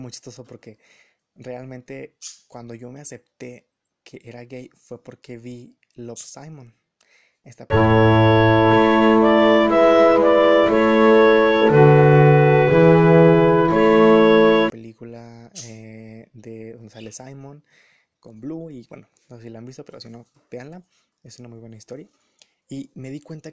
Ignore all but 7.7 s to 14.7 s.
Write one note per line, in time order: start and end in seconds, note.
7.70 8.70 A2
7.70 11.71 E4
7.70 9.69 A4
7.70 9.19 C#5
8.70 9.68 A3
9.21 9.69 D5
9.68 10.68 G#3
9.68 10.69 B4
9.68 10.19 E5
10.21 10.70 D5
10.69 11.69 A3
10.69 12.66 A4
10.69 11.70 C#5
11.69 12.69 D3
11.69 12.69 F#4
11.69 13.70 B4
12.66 13.70 E3
12.66 14.69 E4
12.66 13.66 G#4
13.70 14.70 A3
13.70 14.70 A4
13.70 14.70 C#5